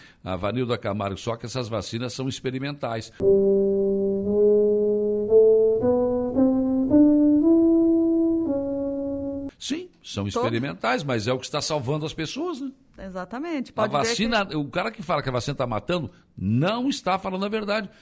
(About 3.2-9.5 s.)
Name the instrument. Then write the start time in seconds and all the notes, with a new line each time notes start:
tuba
3.20 G3
4.24 G#3
5.28 A3
5.80 B3
6.35 C4
6.89 D4
7.41 E4
8.45 C#4